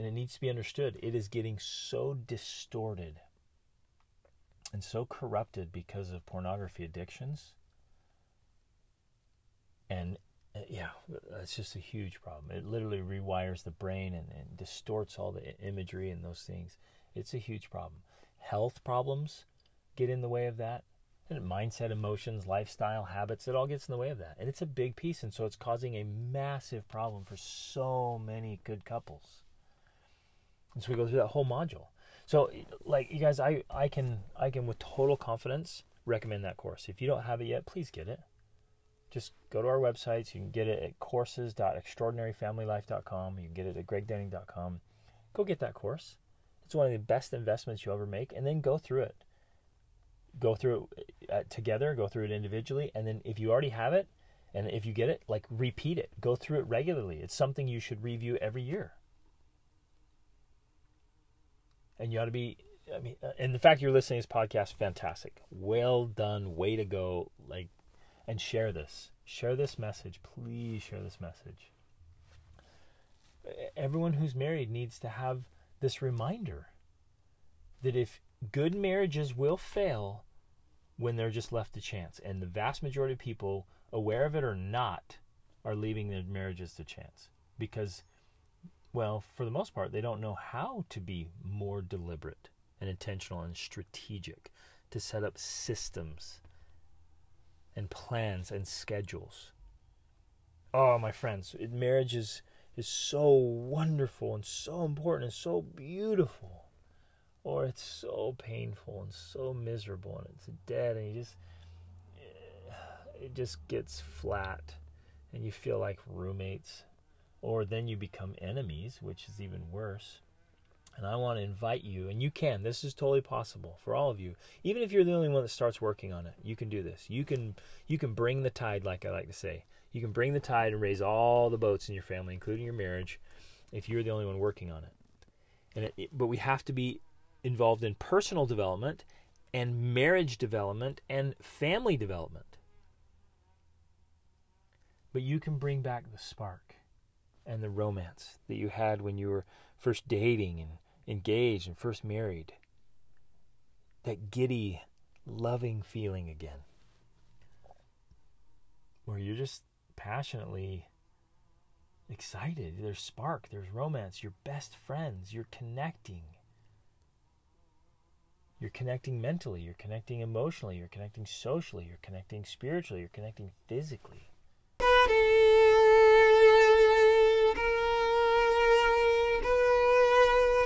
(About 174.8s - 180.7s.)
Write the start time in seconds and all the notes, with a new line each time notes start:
174.80 B4
175.07 A4
177.55 A#4
179.43 B4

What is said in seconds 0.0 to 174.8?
it needs to be understood. It is getting so distorted and so corrupted because of pornography addictions and uh, yeah, it's just a huge problem. It literally rewires the brain and, and distorts all the imagery and those things. It's a huge problem. Health problems get in the way of that. And mindset, emotions, lifestyle, habits, it all gets in the way of that. And it's a big piece. And so it's causing a massive problem for so many good couples. And so we go through that whole module. So like you guys, I, I can I can with total confidence recommend that course. If you don't have it yet, please get it just go to our websites. You can get it at courses.extraordinaryfamilylife.com. You can get it at gregdenning.com. Go get that course. It's one of the best investments you'll ever make, and then go through it. Go through it uh, together, go through it individually, and then if you already have it, and if you get it, like repeat it. Go through it regularly. It's something you should review every year. And you ought to be I mean, uh, and the fact you're listening to this podcast, fantastic. Well done. Way to go. Like, and share this. Share this message. Please share this message. Everyone who's married needs to have this reminder that if good marriages will fail when they're just left to chance, and the vast majority of people, aware of it or not, are leaving their marriages to chance because, well, for the most part, they don't know how to be more deliberate and intentional and strategic to set up systems and plans and schedules. Oh, my friends, marriage is, is so wonderful and so important and so beautiful. Or it's so painful and so miserable and it's dead and you just it just gets flat and you feel like roommates. Or then you become enemies, which is even worse. And I want to invite you, and you can. This is totally possible for all of you. Even if you're the only one that starts working on it, you can do this. You can you can bring the tide, like I like to say. You can bring the tide and raise all the boats in your family, including your marriage, if you're the only one working on it. And it, but we have to be involved in personal development and marriage development and family development. But you can bring back the spark and the romance that you had when you were first dating and engaged and first married. That giddy, loving feeling again. Where you're just passionately excited. There's spark, there's romance, you're best friends, you're connecting. You're connecting mentally, you're connecting emotionally, you're connecting socially, you're connecting spiritually, you're connecting physically.